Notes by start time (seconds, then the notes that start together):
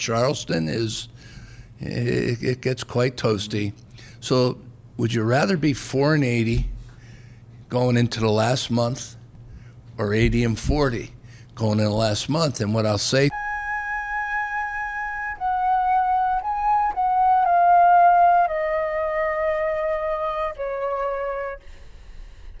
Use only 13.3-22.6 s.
13.30 G#5
15.37 F#5
16.41 G#5
16.94 F#5
17.45 F5
18.47 D#5
20.56 C#5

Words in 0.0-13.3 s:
Charleston is it, it gets quite toasty. So, would you rather be four and 80 going into the last month, or 80 and 40 going in the last month? And what I'll say